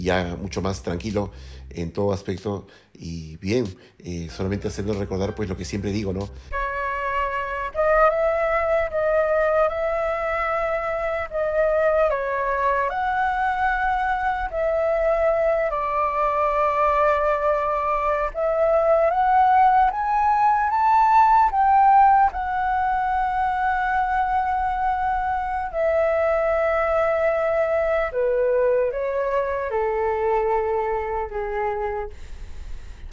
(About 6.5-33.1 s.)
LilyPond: \new Staff \with { instrumentName = "flute" } { \time 4/4 \tempo 4 = 75 cis''4. dis''8 e''4 dis''4 | e''2 dis''4 cis''4 | fis''2 e''4. d''8~ | d''2~ d''8. e''4 fis''16~ |
fis''8. gis''4 a''4 g''4 fis''16~ | fis''1 | e''2. b'4 | cis''4 a'2 gis'4 | }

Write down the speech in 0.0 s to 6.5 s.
ya mucho más tranquilo en todo aspecto y bien, solamente hacerle recordar pues lo que siempre digo, ¿no?